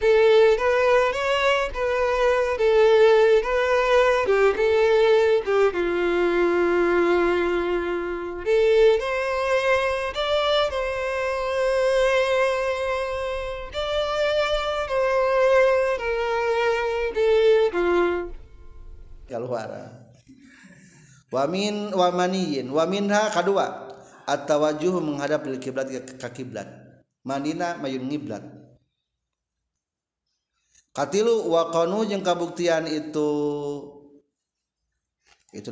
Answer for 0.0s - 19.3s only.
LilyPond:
\new Staff \with { instrumentName = "violin" } { \time 4/4 \tempo 4 = 105 a'4 b'4 cis''4 b'4~ | b'8 a'4. b'4. g'8 | a'4. g'8 f'2~ | f'2~ f'8. a'4 c''16~ |
c''4.~ c''16 d''4 c''4~ c''16~ | c''1 | d''2 c''2 | ais'2 a'4 f'4 | }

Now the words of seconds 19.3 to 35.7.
keluar wa min wa maniyin. Wa minha kadua atawajuh menghadap lil kiblat ke kiblat. Manina mayun ngiblat. Katilu wakonu jeung kabuktian itu itu